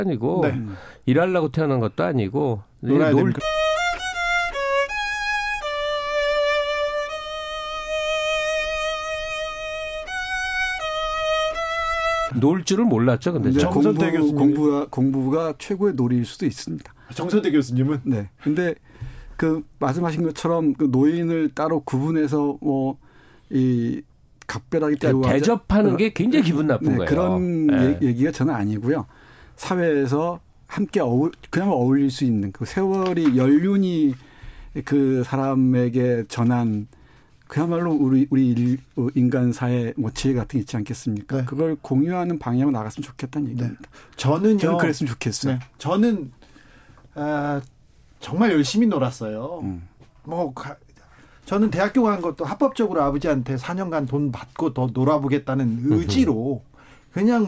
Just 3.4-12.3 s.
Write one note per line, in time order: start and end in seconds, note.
3.40 3.76 D#5
3.76 3.95 F5
3.99 4.14 F#5
4.14 4.51 F5
4.53 4.88 C#5
4.88 5.61 G#5
5.61 7.09 D5
7.09 10.05 D#5
10.07 10.79 F#5
10.79 11.53 D#5
11.54 12.28 E5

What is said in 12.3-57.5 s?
놀 줄을 몰랐죠. 근데 정선태 공부, 공부가 공부가 최고의 놀이일 수도 있습니다. 정선태 교수님은 네. 근데 그 말씀하신 것처럼 그 노인을 따로 구분해서 뭐이 각별하게 그러니까 대접하는 게 굉장히 기분 나쁜 네, 거예요. 그런 네. 얘기가 저는 아니고요. 사회에서 함께 어울 그냥 어울릴 수 있는 그 세월이 연륜이 그 사람에게 전한 그야말로 우리 우리 어, 인간 사회 뭐 지혜 같은 게 있지 않겠습니까? 네. 그걸 공유하는 방향으로 나갔으면 좋겠다는 네. 얘기입니다. 네. 저는요. 저는 그랬으면 좋겠어요. 네. 저는 아, 정말 열심히 놀았어요. 음. 뭐 가, 저는 대학교 간 것도 합법적으로 아버지한테 4년간 돈 받고 더 놀아보겠다는 의지로 그냥